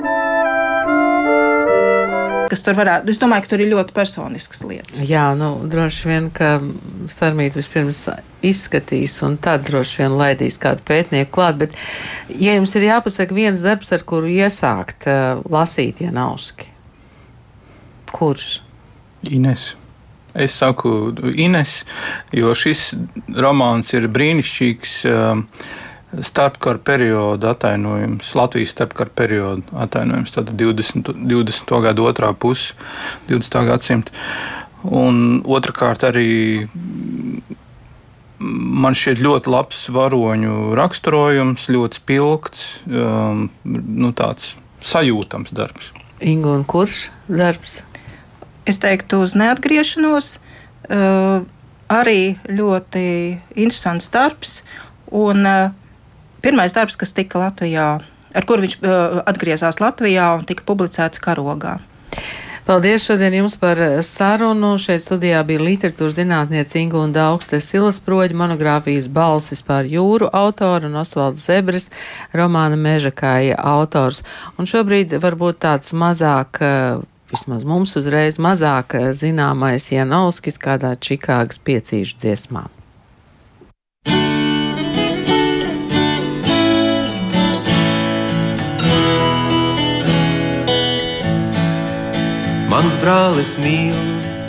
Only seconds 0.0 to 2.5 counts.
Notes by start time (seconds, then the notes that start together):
0.00 C#4 E4 E5 A5
0.44 G5
0.83 D4 F4 F5
1.24 A4 D5
1.64 G3 A#4 E5
2.07 E4 C#5 F5
2.28 B4 G5